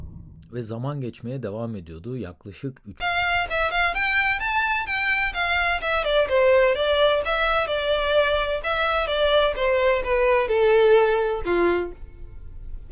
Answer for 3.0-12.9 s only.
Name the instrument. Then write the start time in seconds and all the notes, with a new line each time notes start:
violin
3.00 F5
3.49 E5
3.71 F5
3.94 G5
4.39 A5
4.86 G5
5.33 F5
5.81 E5
6.04 D5
6.29 C5
6.75 D5
7.25 E5
7.67 D5
8.63 E5
9.07 D5
9.55 C5
10.04 B4
10.48 A4
11.45 F4